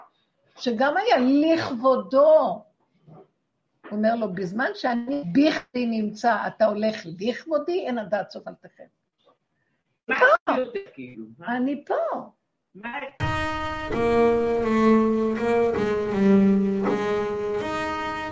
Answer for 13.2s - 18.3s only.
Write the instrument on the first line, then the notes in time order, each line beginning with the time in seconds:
double bass
13.20 D#4
13.93 A#3
14.64 A3
15.38 A#3
15.76 G#3
16.12 G3
16.88 G#3
17.60 D#4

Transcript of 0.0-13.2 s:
שגם היה לכבודו. אומר לו, בזמן שאני בכדי נמצא, אתה הולך לכבודי, אין הדעת יותר כאילו? אני פה. מה